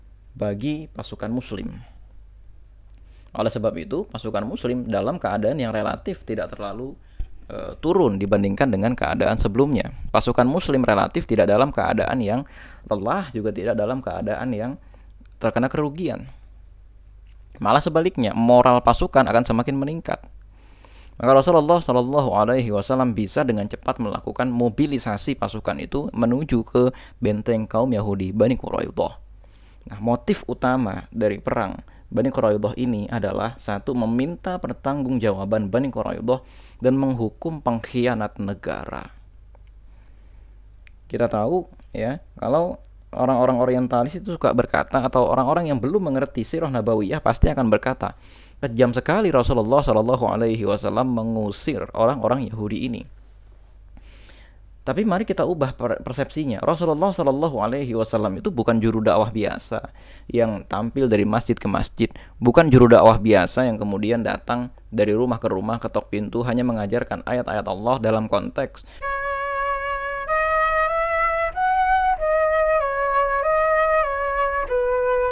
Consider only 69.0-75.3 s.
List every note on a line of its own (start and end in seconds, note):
69.01 70.27 C#5
70.27 70.87 D#5
70.87 71.51 E5
71.53 72.17 F#5
72.18 72.80 D#5
72.80 73.42 C#5
73.42 74.03 D#5
74.03 74.66 C#5
74.68 75.31 B4